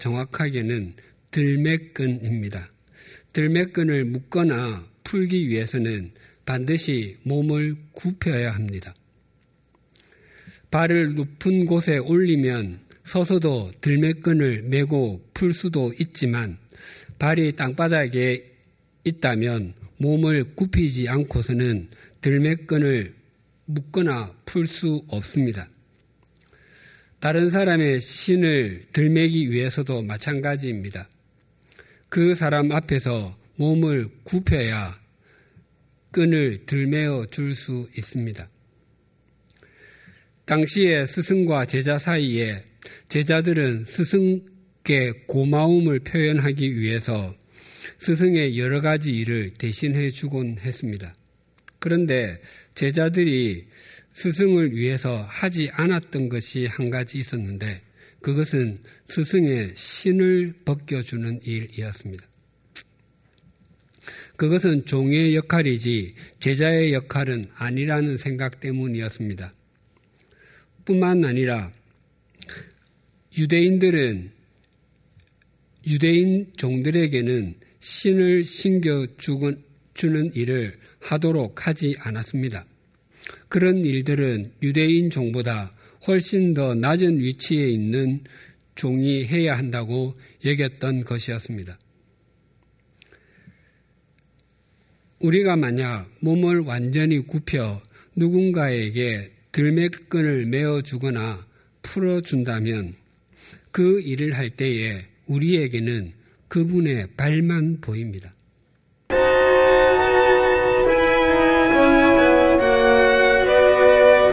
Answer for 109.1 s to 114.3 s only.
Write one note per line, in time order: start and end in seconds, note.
109.10 110.86 D#4
109.10 110.85 F#4
109.10 109.97 C5
109.10 110.85 A5
109.98 111.72 B4
110.85 112.59 E4
110.85 111.27 E4
110.85 112.59 G#5
111.27 111.70 D#4
111.72 112.15 C#4
111.72 113.44 C#5
112.16 112.59 B3
112.59 113.44 A#3
112.59 114.32 F#4
112.59 113.46 F#5
113.44 114.30 B3
113.44 114.31 B4
113.44 114.32 D5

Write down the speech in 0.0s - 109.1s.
정확하게는 들메끈입니다. 들메끈을 묶거나 풀기 위해서는 반드시 몸을 굽혀야 합니다. 발을 높은 곳에 올리면 서서도 들메끈을 매고 풀 수도 있지만 발이 땅바닥에 있다면 몸을 굽히지 않고서는 들메끈을 묶거나 풀수 없습니다. 다른 사람의 신을 들매기 위해서도 마찬가지입니다. 그 사람 앞에서 몸을 굽혀야 끈을 들매어 줄수 있습니다. 당시에 스승과 제자 사이에 제자들은 스승께 고마움을 표현하기 위해서 스승의 여러 가지 일을 대신해 주곤 했습니다. 그런데 제자들이 스승을 위해서 하지 않았던 것이 한 가지 있었는데 그것은 스승의 신을 벗겨주는 일이었습니다. 그것은 종의 역할이지 제자의 역할은 아니라는 생각 때문이었습니다. 뿐만 아니라 유대인들은 유대인 종들에게는 신을 신겨주는 일을 하도록 하지 않았습니다. 그런 일들은 유대인 종보다 훨씬 더 낮은 위치에 있는 종이 해야 한다고 여겼던 것이었습니다. 우리가 만약 몸을 완전히 굽혀 누군가에게 들매끈을 메어주거나 풀어준다면 그 일을 할 때에 우리에게는 그분의 발만 보입니다.